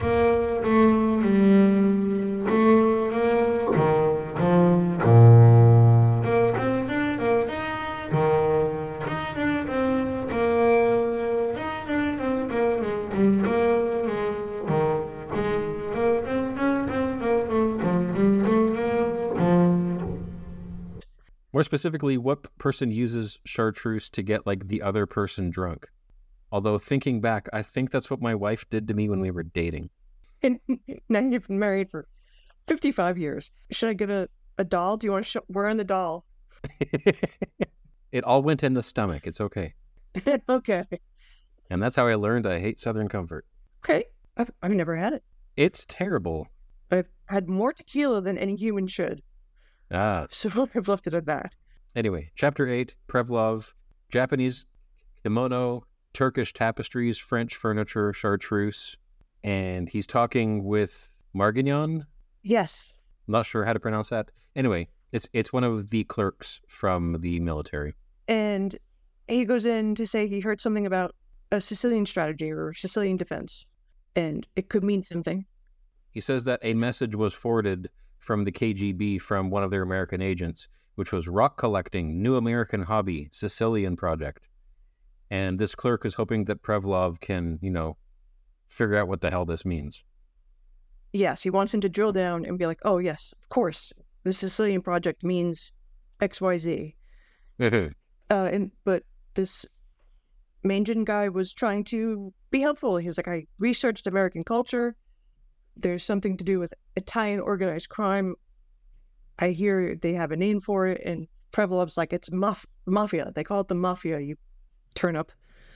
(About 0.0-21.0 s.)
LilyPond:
\new Staff \with { instrumentName = "double bass" } { \time 4/4 \tempo 4 = 96 ais4 a4 g2 | a4 ais4 dis4 f4 | ais,2 ais8 c'8 d'8 ais8 | dis'4 dis4. dis'8 d'8 c'8~ |
c'8 ais2 dis'8 d'8 c'8 | ais8 gis8 g8 ais4 gis4 dis8~ | dis8 gis4 ais8 c'8 cis'8 c'8 ais8 | a8 f8 g8 a8 ais4 f4 | }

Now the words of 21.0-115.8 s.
More specifically, what person uses chartreuse to get like the other person drunk? Although thinking back, I think that's what my wife did to me when we were dating. and now you've been married for 55 years. Should I get a, a doll? Do you want to show? We're on the doll. it all went in the stomach. It's okay. okay. And that's how I learned I hate Southern Comfort. Okay. I've, I've never had it. It's terrible. I've had more tequila than any human should. Ah. So I've left it at that. Anyway, chapter 8 Prevlov, Japanese kimono, Turkish tapestries, French furniture, chartreuse. And he's talking with Marganin. Yes. Not sure how to pronounce that. Anyway, it's it's one of the clerks from the military. And he goes in to say he heard something about a Sicilian strategy or Sicilian defense. And it could mean something. He says that a message was forwarded from the KGB from one of their American agents, which was rock collecting, new American hobby, Sicilian project. And this clerk is hoping that Prevlov can, you know, figure out what the hell this means. Yes, he wants him to drill down and be like, oh, yes, of course, the Sicilian project means XYZ. Uh, and but this Mangan guy was trying to be helpful. He was like, I researched American culture. There's something to do with Italian organized crime. I hear they have a name for it, and Prevlov's like, it's maf- mafia. They call it the mafia. You turn up,